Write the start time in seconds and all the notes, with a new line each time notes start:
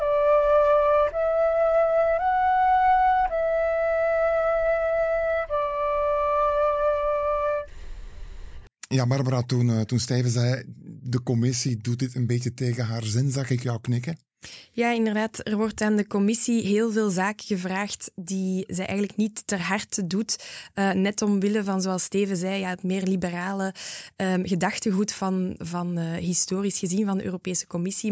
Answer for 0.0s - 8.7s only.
0.00 D5
1.12 E5
2.18 F#5
3.29 E5
5.48 D5